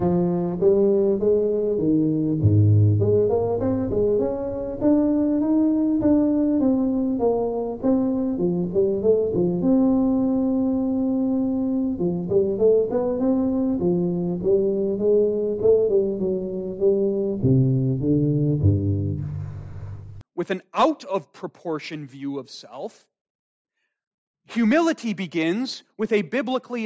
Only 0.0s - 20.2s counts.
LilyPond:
\new Staff \with { instrumentName = "tuba" } { \time 4/4 \tempo 4 = 100 f4 g4 gis4 dis4 | gis,4 gis8 ais8 c'8 gis8 cis'4 | d'4 dis'4 d'4 c'4 | ais4 c'4 f8 g8 a8 f8 |
c'1 | f8 g8 a8 b8 c'4 f4 | g4 gis4 a8 g8 fis4 | g4 c4 d4 g,4 | }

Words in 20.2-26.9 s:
with an out of proportion view of self, humility begins with a biblically